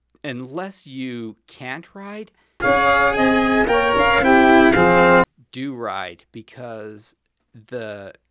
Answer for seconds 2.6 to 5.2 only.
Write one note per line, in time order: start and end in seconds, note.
2.60 3.17 C#4
2.60 3.65 G#4
2.60 3.14 C#5
2.60 3.13 F5
3.13 3.67 C4
3.13 3.68 D#5
3.13 3.65 G#5
3.67 3.93 A#3
3.67 4.20 A#4
3.67 4.22 C#5
3.67 3.93 G5
3.95 4.20 C#4
3.95 4.24 F5
4.20 4.72 C4
4.20 4.73 E4
4.20 4.72 G4
4.20 4.72 G5
4.72 5.24 F3
4.72 5.24 C4
4.72 5.24 G#4
4.72 5.24 F5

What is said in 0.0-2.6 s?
unless you can't ride,